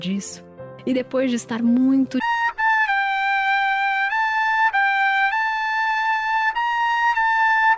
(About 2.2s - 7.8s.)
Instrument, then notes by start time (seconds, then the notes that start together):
trumpet
2.20 A#5
2.57 A5
2.87 G5
4.10 A5
4.73 G5
5.31 A5
6.54 A#5
7.15 A5